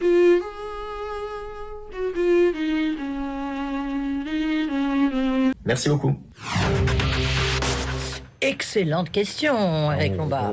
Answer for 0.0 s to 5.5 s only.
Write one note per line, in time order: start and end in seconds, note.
0.01 0.40 F4
0.40 1.89 G#4
1.92 2.13 F#4
2.15 2.53 F4
2.53 2.96 D#4
2.98 4.25 C#4
4.25 4.68 D#4
4.68 5.10 C#4
5.11 5.53 C4